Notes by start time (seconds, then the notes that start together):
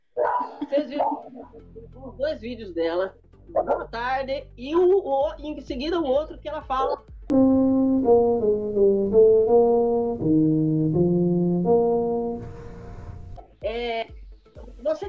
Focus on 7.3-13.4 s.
7.30 C4
8.04 A#3
8.40 G#3
8.75 G3
9.12 A3
9.47 A#3
10.21 D#3
10.93 F3
11.64 A#3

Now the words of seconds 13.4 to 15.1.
É, você